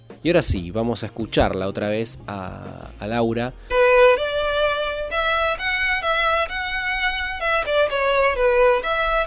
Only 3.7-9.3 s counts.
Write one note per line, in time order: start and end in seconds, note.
3.70 4.17 B4
4.17 5.10 D5
5.10 5.57 E5
5.58 6.02 F#5
6.02 6.48 E5
6.48 7.40 F#5
7.40 7.63 E5
7.66 7.89 D5
7.90 8.36 C#5
8.36 8.82 B4
8.83 9.26 E5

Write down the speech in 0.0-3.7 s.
Y ahora sí, vamos a escucharla otra vez a, Laura,